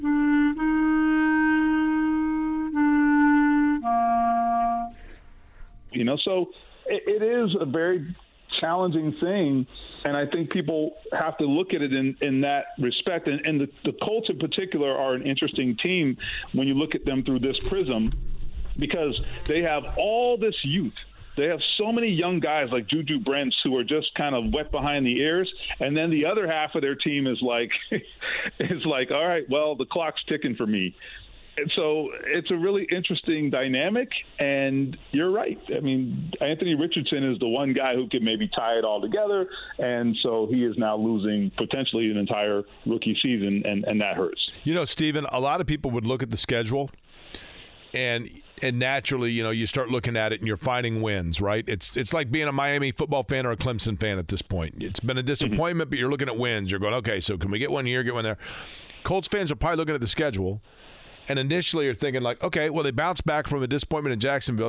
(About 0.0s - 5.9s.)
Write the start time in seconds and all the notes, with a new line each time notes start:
0.00 D4
0.55 D#4
2.72 D4
3.80 A#3